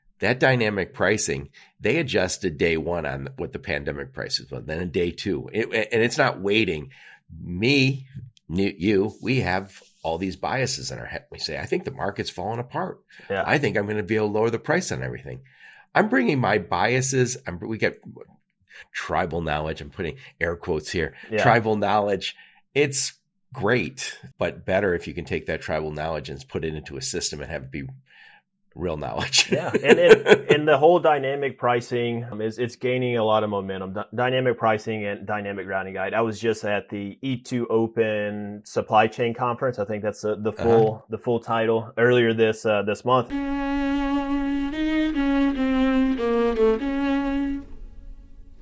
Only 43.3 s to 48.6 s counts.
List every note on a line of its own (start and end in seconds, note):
43.30 44.72 C#4
44.72 45.13 D#4
45.13 45.55 C#4
45.55 46.17 C4
46.17 46.57 A#3
46.57 46.77 A3
46.80 47.62 C#4